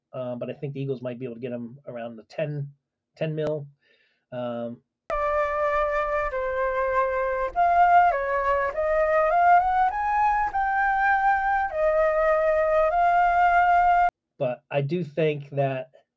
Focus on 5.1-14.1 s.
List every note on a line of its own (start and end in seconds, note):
5.10 6.30 D5
6.31 7.51 C5
7.54 8.11 F5
8.11 8.71 C#5
8.74 9.30 D#5
9.30 9.59 F5
9.59 9.89 F#5
9.90 10.50 G#5
10.52 11.70 G5
11.70 12.90 D#5
12.90 14.09 F5